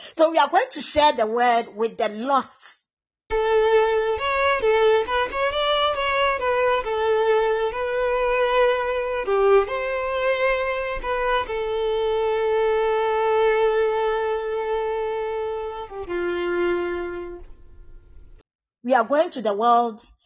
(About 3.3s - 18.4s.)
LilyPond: \new Staff \with { instrumentName = "violin" } { \time 4/4 \tempo 4 = 136 a'2 cis''4 a'4 | b'8 cis''8 d''4 cis''4 b'4 | a'2 b'2~ | b'4. g'4 c''4.~ |
c''4. b'4 a'4.~ | a'1~ | a'1~ | a'8 g'8 f'2. | }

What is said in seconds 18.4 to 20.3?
We are going to the world,